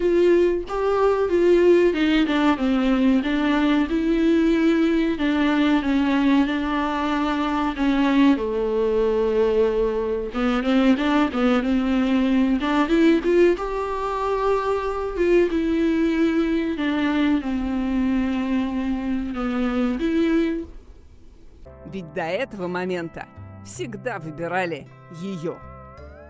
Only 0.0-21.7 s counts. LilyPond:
\new Staff \with { instrumentName = "viola" } { \time 4/4 \tempo 4 = 93 f'4 g'4 f'4 dis'8 d'8 | c'4 d'4 e'2 | d'4 cis'4 d'2 | cis'4 a2. |
b8 c'8 d'8 b8 c'4. d'8 | e'8 f'8 g'2~ g'8 f'8 | e'2 d'4 c'4~ | c'2 b4 e'4 | }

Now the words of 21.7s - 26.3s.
Ведь до этого момента всегда выбирали ее.